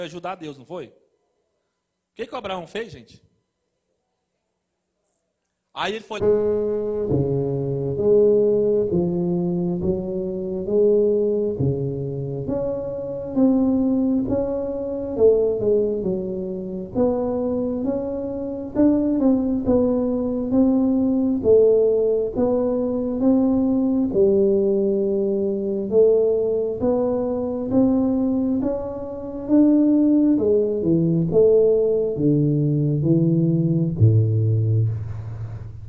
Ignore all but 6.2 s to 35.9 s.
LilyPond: \new Staff \with { instrumentName = "tuba" } { \time 4/4 \tempo 4 = 67 gis4 cis4 gis4 f4 | fis4 gis4 cis4 cis'4 | c'4 cis'4 a8 gis8 fis4 | b4 cis'4 d'8 c'8 b4 |
c'4 a4 b4 c'4 | g2 a4 b4 | c'4 cis'4 d'4 gis8 e8 | a4 d4 e4 a,4 | }